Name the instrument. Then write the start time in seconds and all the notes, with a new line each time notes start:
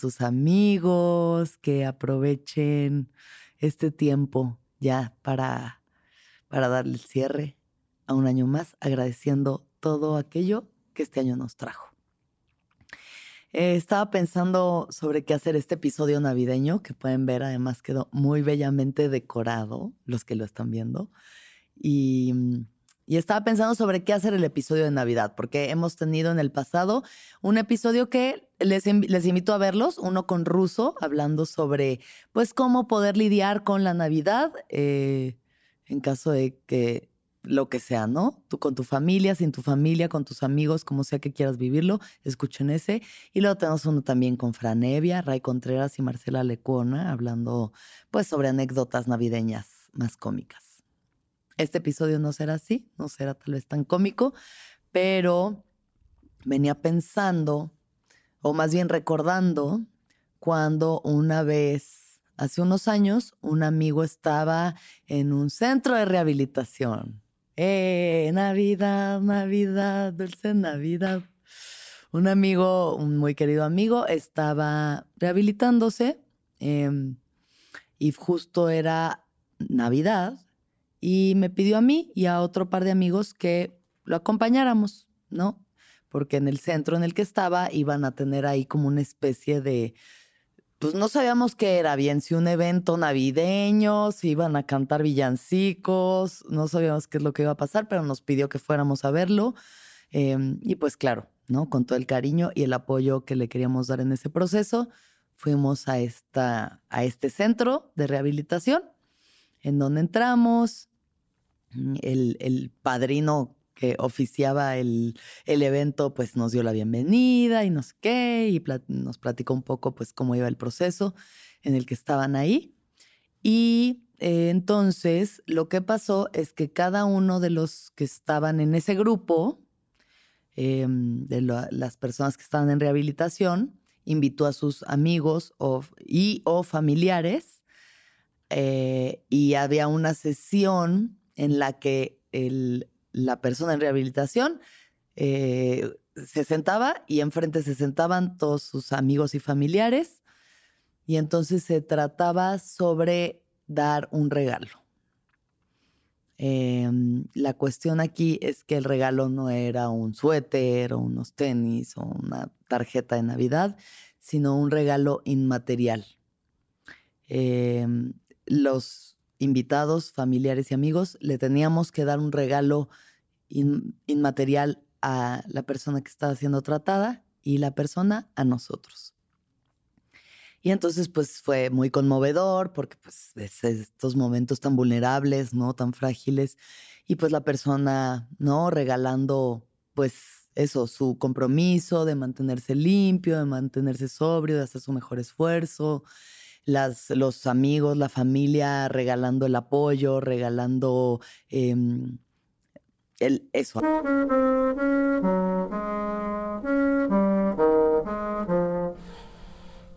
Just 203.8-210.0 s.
bassoon
203.80 D#4
204.03 C#4
204.28 C4
204.75 C#4
205.21 F#3
205.70 G#3
206.62 C#4
207.09 G3
207.56 D#3
208.04 G#3
208.47 F3